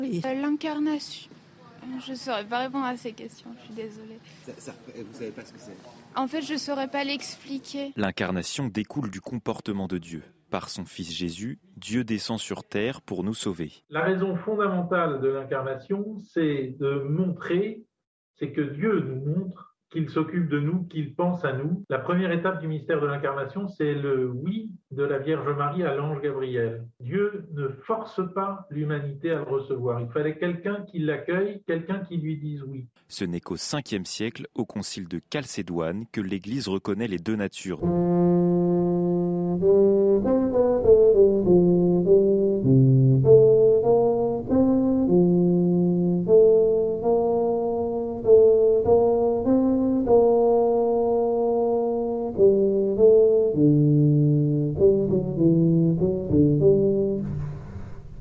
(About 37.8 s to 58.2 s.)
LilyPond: \new Staff \with { instrumentName = "tuba" } { \time 4/4 \tempo 4 = 99 f2. g4 | c'8 b8 a8 g8 f4 g4 | c4 a4 ais4 c'4 | f2 a4~ a16 ais8.~ |
ais4~ ais16 a4 ais4 c'8.~ | c'16 ais2.~ ais8. | g4 a4 d2 | g8 fis8 e4 fis8 d8 g4 | }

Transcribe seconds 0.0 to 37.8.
Euh, l'incarnation. Je ne saurais pas répondre à ces questions, je suis désolée. vous savez pas ce que c'est En fait, je ne saurais pas l'expliquer. L'incarnation découle du comportement de Dieu. Par son Fils Jésus, Dieu descend sur terre pour nous sauver. La raison fondamentale de l'incarnation, c'est de montrer, c'est que Dieu nous montre qu'il s'occupe de nous, qu'il pense à nous. La première étape du mystère de l'incarnation, c'est le oui de la Vierge Marie à l'ange Gabriel. Dieu ne force pas l'humanité à le recevoir. Il fallait quelqu'un qui l'accueille, quelqu'un qui lui dise oui. Ce n'est qu'au 5e siècle, au concile de Chalcédoine, que l'Église reconnaît les deux natures